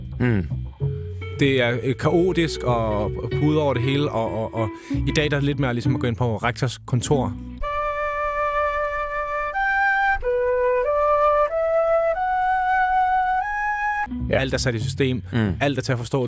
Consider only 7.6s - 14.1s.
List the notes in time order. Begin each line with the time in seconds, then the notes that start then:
7.61 D5
9.53 G5
10.22 B4
10.84 D5
11.49 E5
12.14 F#5
13.41 G#5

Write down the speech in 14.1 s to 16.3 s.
Ja. Alt er sat i system. Mm. Alt er til at forstå.